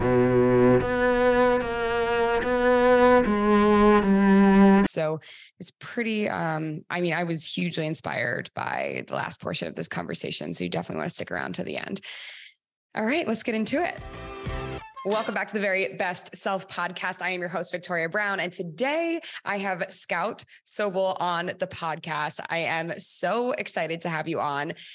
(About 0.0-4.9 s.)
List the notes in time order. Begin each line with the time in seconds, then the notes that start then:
0.00 B2
0.80 B3
1.60 A#3
2.43 B3
3.25 G#3
4.02 G3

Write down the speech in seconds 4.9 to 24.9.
So it's pretty, um, I mean, I was hugely inspired by the last portion of this conversation. So you definitely want to stick around to the end. All right, let's get into it. Welcome back to the very best self podcast. I am your host, Victoria Brown. And today I have Scout Sobel on the podcast. I am so excited to have you on.